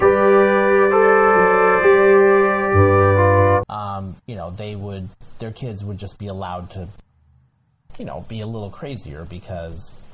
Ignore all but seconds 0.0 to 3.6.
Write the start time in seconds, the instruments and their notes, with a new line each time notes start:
0.00 tuba G3, trombone G4, horn B4, trumpet D5
0.90 trombone A4, horn C5
1.34 tuba F#3
1.81 tuba G3, trombone G4
2.72 tuba G2, horn B4
3.16 trombone F4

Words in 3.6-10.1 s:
um, you know, they would, their kids would just be allowed to, you know, be a little crazier because